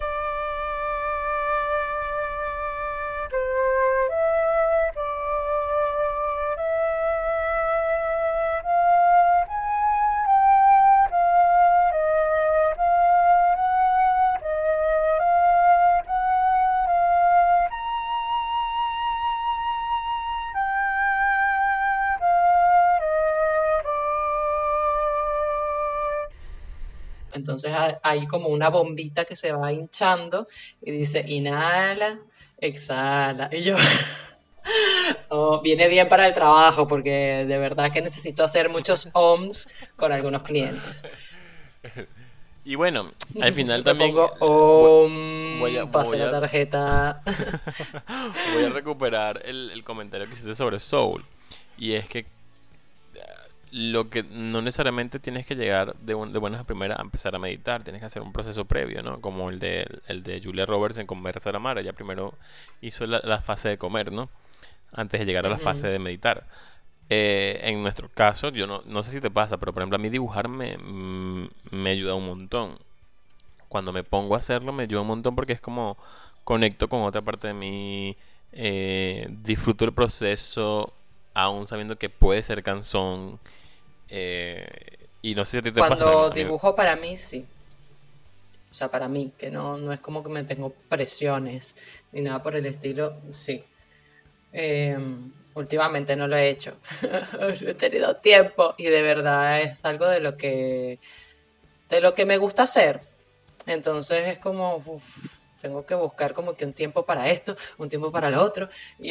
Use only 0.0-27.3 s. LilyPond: \new Staff \with { instrumentName = "flute" } { \time 4/4 \tempo 4 = 73 d''1 | c''4 e''4 d''2 | e''2~ e''8 f''4 gis''8~ | gis''8 g''4 f''4 dis''4 f''8~ |
f''8 fis''4 dis''4 f''4 fis''8~ | fis''8 f''4 ais''2~ ais''8~ | ais''4 g''2 f''4 | dis''4 d''2. | }